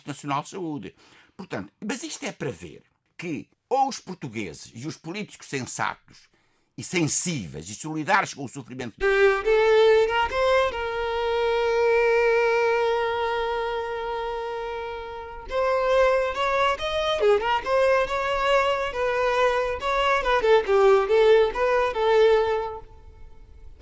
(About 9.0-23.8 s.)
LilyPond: \new Staff \with { instrumentName = "violin" } { \time 4/4 \tempo 4 = 139 g'4 a'4. ais'8 c''4 | ais'1~ | ais'1~ | ais'2. c''4~ |
c''4 cis''4 dis''4 gis'8 ais'8 | c''4 cis''2 b'4~ | b'4 cis''4 b'8 a'8 g'4 | a'4 b'4 a'2 | }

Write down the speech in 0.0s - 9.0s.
Nacional de Saúde. Portanto, mas isto é para ver que ou os portugueses e os políticos sensatos e sensíveis e solidários com o sofrimento